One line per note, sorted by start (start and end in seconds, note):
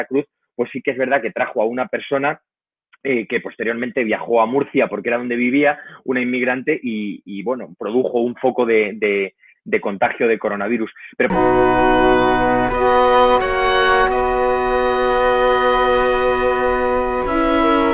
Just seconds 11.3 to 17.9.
11.30 12.70 B2
11.30 12.70 D#4
11.30 12.69 F#4
11.30 12.71 B4
12.69 13.40 B3
12.69 17.27 F#4
12.69 13.39 B4
12.69 13.40 D#5
13.39 14.07 A#3
13.39 14.09 C#5
13.39 14.10 F#5
14.07 17.21 B3
14.07 17.61 B4
14.07 17.24 D#5
17.25 17.94 C#4
17.25 17.94 E4
17.25 17.94 E5
17.62 17.94 A#4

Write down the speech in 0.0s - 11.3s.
Cruz, pues sí que es verdad que trajo a una persona eh, que posteriormente viajó a Murcia porque era donde vivía, una inmigrante, y, bueno, produjo un foco de, de contagio de coronavirus. Pero,